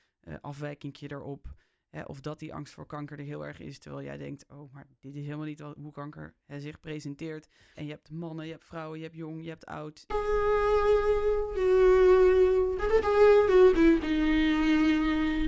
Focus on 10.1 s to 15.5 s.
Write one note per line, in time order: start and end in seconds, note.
10.10 11.55 G#4
11.55 12.77 F#4
12.78 12.90 G#4
12.90 13.02 A4
13.02 13.48 G#4
13.48 13.73 F#4
13.75 13.99 E4
14.02 15.48 D#4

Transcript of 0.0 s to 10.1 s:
uh, afwijkingje erop. Hè, of dat die angst voor kanker er heel erg is. Terwijl jij denkt, oh, maar dit is helemaal niet hoe kanker zich presenteert. En je hebt mannen, je hebt vrouwen, je hebt jong, je hebt oud.